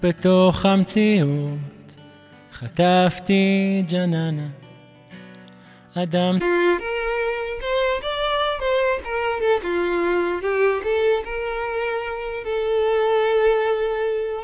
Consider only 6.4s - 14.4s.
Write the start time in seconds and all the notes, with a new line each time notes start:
6.40 F4
6.79 A#4
7.61 C5
8.02 D5
8.59 C5
9.04 A#4
9.40 A4
9.63 F4
10.41 G4
10.83 A4
11.24 A#4
12.43 A4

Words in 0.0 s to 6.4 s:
בתוך המציאות חטפתי ג'ננה. אדם